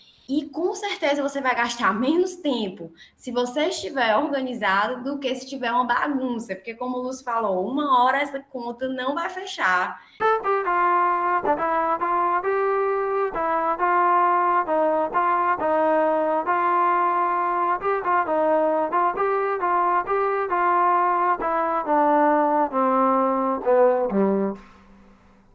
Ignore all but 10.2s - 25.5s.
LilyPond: \new Staff \with { instrumentName = "trombone" } { \time 4/4 \tempo 4 = 134 a'8 g'8 f'4.~ f'16 d'16 e'4 | f'4 g'2 e'4 | f'2 dis'4 f'4 | dis'2 f'2~ |
f'4 g'8 f'8 dis'4. f'8 | g'4 f'4 g'4 f'4~ | f'4 e'4 d'2 | c'2 b4 g4 | }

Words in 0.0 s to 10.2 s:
E com certeza você vai gastar menos tempo se você estiver organizado do que se tiver uma bagunça. Porque, como o Lúcio falou, uma hora essa conta não vai fechar